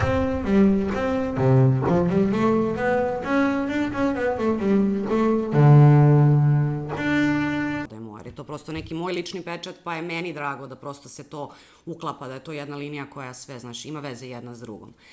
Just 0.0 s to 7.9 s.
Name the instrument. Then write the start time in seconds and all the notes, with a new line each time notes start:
double bass
0.00 C4
0.44 G3
0.94 C4
1.37 C3
1.88 F3
2.09 G3
2.31 A3
2.76 B3
3.24 C#4
3.68 D4
3.92 C#4
4.15 B3
4.38 A3
4.59 G3
5.09 A3
5.53 D3
6.96 D4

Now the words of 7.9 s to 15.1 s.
da je moj, jer je to prosto neki moj lični pečat, pa je meni drago da prosto se to uklapa, da je to jedna linija koja sve, znaš, ima veze jedna s drugom.